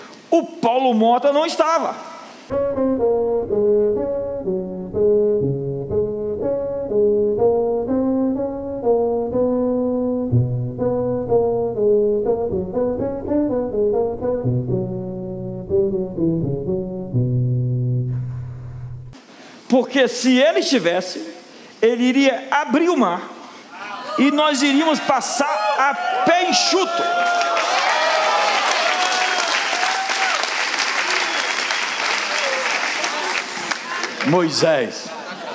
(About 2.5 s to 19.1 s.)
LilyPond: \new Staff \with { instrumentName = "tuba" } { \time 4/4 \tempo 4 = 123 cis'8 c'8 ais4 gis4 cis'4 | fis4 gis4 cis4 gis4 | cis'4 gis4 ais4 c'4 | cis'4 ais4 b2 |
b,4 b4 ais4 gis4 | ais8 fis8 b8 cis'8 d'8 b8 gis8 ais8 | b8 b,8 fis2 g8 fis8 | e8 cis8 fis4 b,2 | }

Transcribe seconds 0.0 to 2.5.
o Paulo Mota não estava.